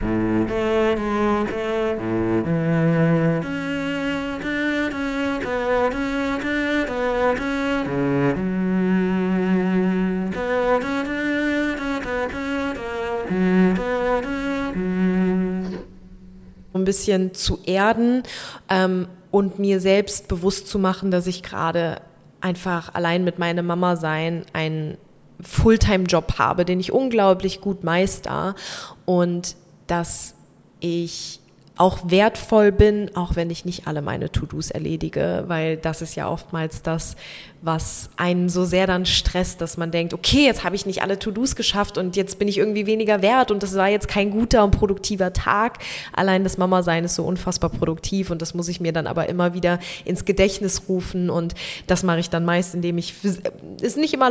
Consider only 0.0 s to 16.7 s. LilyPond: \new Staff \with { instrumentName = "cello" } { \time 4/4 \tempo 4 = 122 a,4 a4 gis4 a4 | a,4 e2 cis'4~ | cis'4 d'4 cis'4 b4 | cis'4 d'4 b4 cis'4 |
cis4 fis2.~ | fis4 b4 cis'8 d'4. | cis'8 b8 cis'4 ais4 fis4 | b4 cis'4 fis2 | }